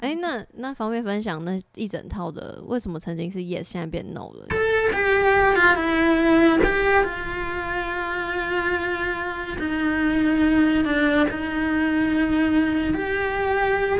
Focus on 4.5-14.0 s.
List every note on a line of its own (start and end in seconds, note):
4.50 4.90 A4
4.92 5.55 G4
5.55 5.75 F4
5.75 6.59 E4
6.63 7.04 G4
7.04 9.57 F4
9.58 10.84 D#4
10.84 11.26 D4
11.30 12.94 D#4
12.94 13.99 G4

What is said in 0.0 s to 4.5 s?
哎、欸，那那方便分享那一整套的为什么曾经是 yes，现在变 no 了？